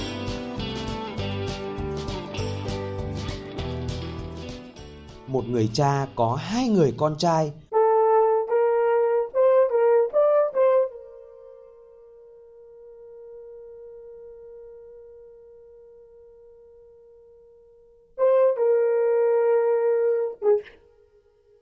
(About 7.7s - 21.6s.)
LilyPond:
\new Staff \with { instrumentName = "horn" } { \time 4/4 \tempo 4 = 149 a'2 ais'2 | c''4 ais'4 d''4 c''4 | ais'1~ | ais'1~ |
ais'1~ | ais'1~ | ais'2 c''4 ais'4~ | ais'2.~ ais'8 gis'8 | }